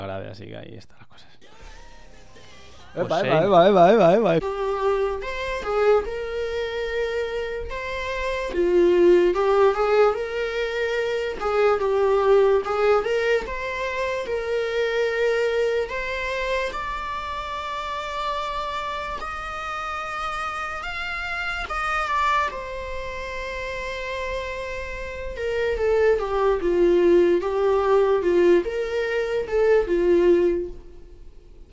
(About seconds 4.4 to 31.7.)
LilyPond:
\new Staff \with { instrumentName = "viola" } { \time 4/4 \tempo 4 = 73 g'4 c''8 gis'8 ais'2 | c''4 f'4 g'8 gis'8 ais'4~ | ais'8 gis'8 g'4 gis'8 ais'8 c''4 | ais'2 c''4 d''4~ |
d''2 dis''2 | f''4 dis''8 d''8 c''2~ | c''4. ais'8 a'8 g'8 f'4 | g'4 f'8 ais'4 a'8 f'4 | }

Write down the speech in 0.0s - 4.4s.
grave, así que ahí están las cosas. Pues Epa, epa, epa, epa, epa, epa,